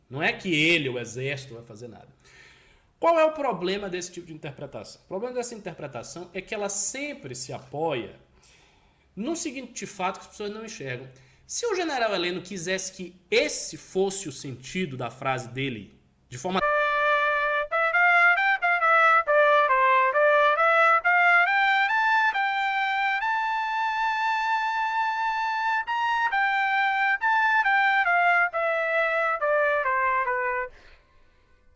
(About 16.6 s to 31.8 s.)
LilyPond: \new Staff \with { instrumentName = "trumpet" } { \time 4/4 \tempo 4 = 136 d''2~ d''8 e''8 f''4 | g''8 f''8 e''4 d''4 c''4 | d''4 e''4 f''4 g''4 | a''4 g''2 a''4~ |
a''1~ | a''4 ais''4 g''2 | a''4 g''4 f''4 e''4~ | e''4 d''4 c''4 b'4 | }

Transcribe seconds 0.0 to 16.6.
Não é que ele, o Exército, vai fazer nada. Qual é o problema desse tipo de interpretação? O problema dessa interpretação é que ela sempre se apoia no seguinte fato que as pessoas não enxergam. Se o general Heleno quisesse que esse fosse o sentido da frase dele, de forma